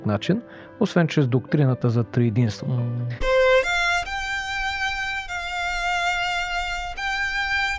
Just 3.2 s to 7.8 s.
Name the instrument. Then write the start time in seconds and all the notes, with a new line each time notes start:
violin
3.22 C5
3.63 F5
4.05 G5
5.28 F5
6.96 G5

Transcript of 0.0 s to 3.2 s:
начин, освен чрез доктрината за триединство. М,